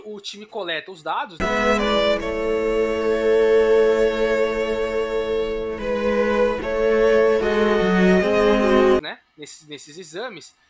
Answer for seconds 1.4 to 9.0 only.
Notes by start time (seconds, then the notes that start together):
1.40 G#3 B3 B4 E5
1.78 E4 D5
2.20 A3 A4 C#5
5.78 G#3 B4
6.61 A3 A4 C#5
7.40 G#3 F#4 D#5
7.81 F#3
8.21 G#3 C4 G#4
8.61 F#4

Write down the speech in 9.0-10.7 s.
né, nesses, nesses exames,